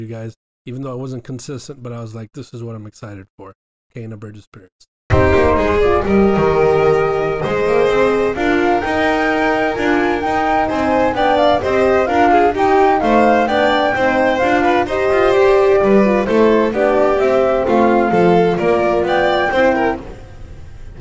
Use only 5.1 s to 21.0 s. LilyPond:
<<
  \new Staff \with { instrumentName = "flute" } { \time 4/4 \tempo 4 = 129 c''4. d''8 dis''2~ | dis''2. f''4 | g''2 gis''4 g''4 | gis''4 g''8 f''8 dis''4 f''4 |
g''4 f''4 g''2 | f''4 dis''4 d''2 | c''4 d''4 e''4 f''4~ | f''4 d''4 g''2 | }
  \new Staff \with { instrumentName = "violin" } { \time 4/4 g'4 gis'4 ais'2~ | ais'4 c''2 ais'4~ | ais'1 | c''4 d''4 c''4 ais'8 gis'8 |
g'4 c''4 d''4 c''4~ | c''8 b'8 c''2 b'4 | a'4 g'2 f'4 | a'4 ais'4 d''4 c''8 ais'8 | }
  \new Staff \with { instrumentName = "horn" } { \time 4/4 dis'4. f'8 g'2~ | g'4 gis'2 f'4 | dis'2 f'4 dis'4~ | dis'4 d'4 g'4 f'4 |
dis'2 d'4 dis'4 | f'4 g'2~ g'8 f'8 | e'4 d'4 c'2 | f'2. e'4 | }
  \new Staff \with { instrumentName = "double bass" } { \time 4/4 c'8 ais8 gis4 g8. dis4~ dis16~ | dis4 gis8 ais8 c'4 d'4 | dis'2 d'4 dis'4 | c'4 b4 c'4 d'4 |
dis'4 a4 b4 c'4 | d'4 dis'8 f'8 g'4 g4 | a4 b4 c'4 a4 | f4 ais4 b4 c'4 | }
>>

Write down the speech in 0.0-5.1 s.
you guys, even though I wasn't consistent, but I was like, this is what I'm excited for, Kena Bridge of Spirits.